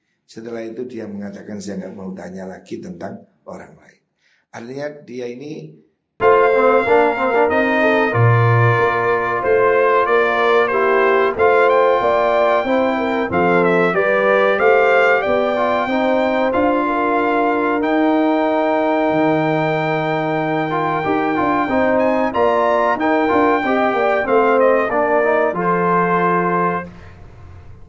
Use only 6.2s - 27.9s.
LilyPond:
<<
  \new Staff \with { instrumentName = "trumpet" } { \time 4/4 \tempo 4 = 93 f''2 dis''4 d''4~ | d''4 c''4 d''4 c''4 | f''8 g''2~ g''8 f''8 e''8 | d''4 f''4 g''2 |
f''2 g''2~ | g''1~ | g''8 gis''8 ais''4 g''2 | f''8 dis''8 d''4 c''2 | }
  \new Staff \with { instrumentName = "horn" } { \time 4/4 c''4 ais'4. a'8 ais'4~ | ais'4 c''4 ais'4 g'4 | c''4 d''4 c''8 ais'8 a'4 | b'4 c''4 d''4 c''4~ |
c''8 ais'2.~ ais'8~ | ais'1 | c''4 d''4 ais'4 dis''8 d''8 | c''4 ais'4 a'2 | }
  \new Staff \with { instrumentName = "trombone" } { \time 4/4 f'8 c'8 d'8 c'16 d'16 dis'4 f'4~ | f'2. e'4 | f'2 e'4 c'4 | g'2~ g'8 f'8 dis'4 |
f'2 dis'2~ | dis'2~ dis'8 f'8 g'8 f'8 | dis'4 f'4 dis'8 f'8 g'4 | c'4 d'8 dis'8 f'2 | }
  \new Staff \with { instrumentName = "tuba" } { \time 4/4 a4 ais4 c'4 ais,4 | ais4 a4 ais2 | a4 ais4 c'4 f4 | g4 a4 b4 c'4 |
d'2 dis'2 | dis2. dis'8 d'8 | c'4 ais4 dis'8 d'8 c'8 ais8 | a4 ais4 f2 | }
>>